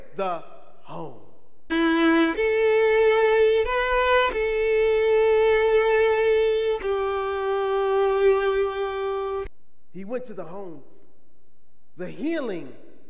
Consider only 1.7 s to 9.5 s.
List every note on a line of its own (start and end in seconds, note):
1.70 2.35 E4
2.36 3.65 A4
3.65 4.31 B4
4.32 6.79 A4
6.81 9.45 G4